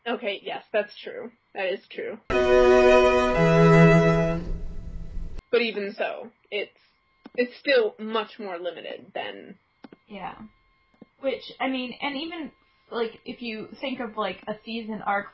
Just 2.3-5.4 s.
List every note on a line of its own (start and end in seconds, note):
2.30 3.34 B3
2.30 3.33 F#4
2.30 4.35 B4
2.30 3.34 D#5
3.33 4.39 E3
3.33 4.35 G#4
3.33 4.37 E5